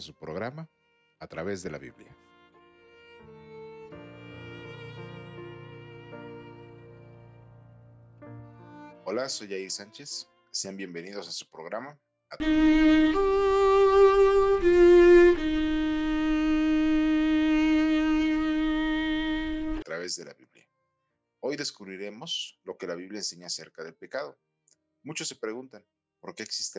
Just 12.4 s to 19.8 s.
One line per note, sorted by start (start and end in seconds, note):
12.40 13.13 D#4
13.13 14.61 G4
14.61 15.35 F4
15.37 19.81 D#4